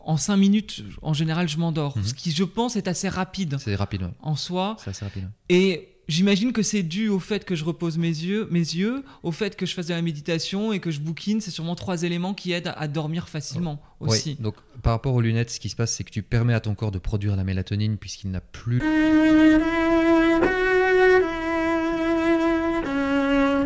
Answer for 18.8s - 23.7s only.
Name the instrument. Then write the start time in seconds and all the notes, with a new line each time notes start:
cello
18.80 D#4
19.60 E4
20.45 F#4
21.20 E4
22.84 C#4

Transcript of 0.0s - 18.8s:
en 5 minutes, en général, je m'endors, Mhm. ce qui, je pense, est assez rapide C'est rapide, ouais. en soi. C'est assez rapide. ouais. Et j'imagine que c'est dû au fait que je repose mes yeux, mes yeux, au fait que je fasse de la méditation et que je bouquine. C'est sûrement trois éléments qui aident à, dormir facilement aussi. Ouais, donc par rapport aux lunettes, ce qui se passe, c'est que tu permets à ton corps de produire la mélatonine puisqu'il n'a plus